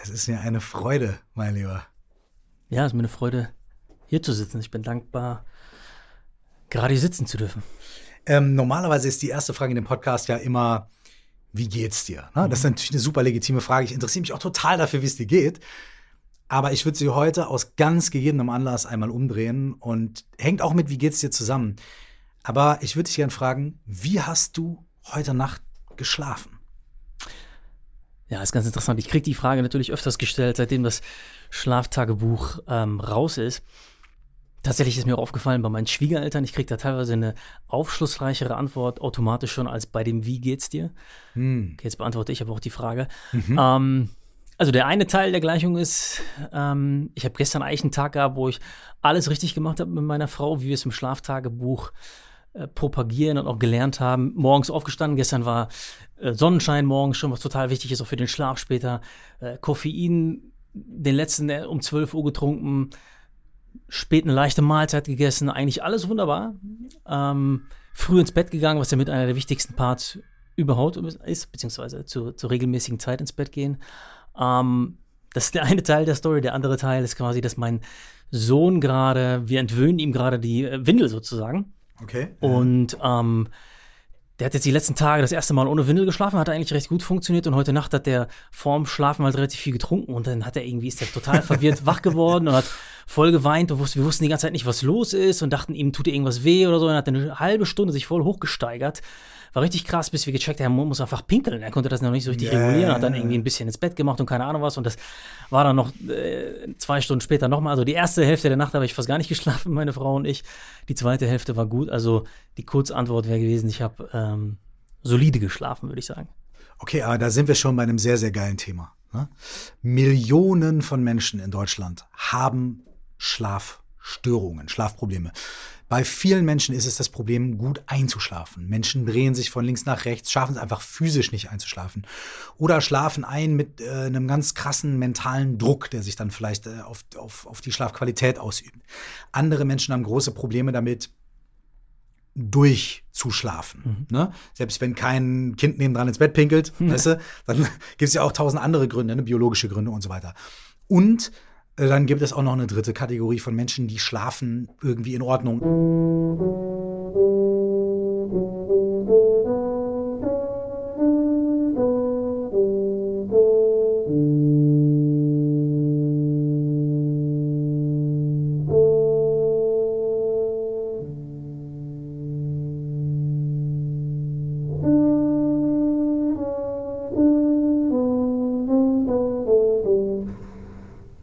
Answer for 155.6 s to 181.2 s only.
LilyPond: \new Staff \with { instrumentName = "tuba" } { \time 4/4 \tempo 4 = 78 e4 fis4 g4. fis8 | g8 a8 b4 cis'4 d'4 | b4 g4 a4 d4~ | d1~ |
d4 a2. | d1~ | d4 d'2 cis'4 | d'4 b4 c'8 b8 a8 g8 | }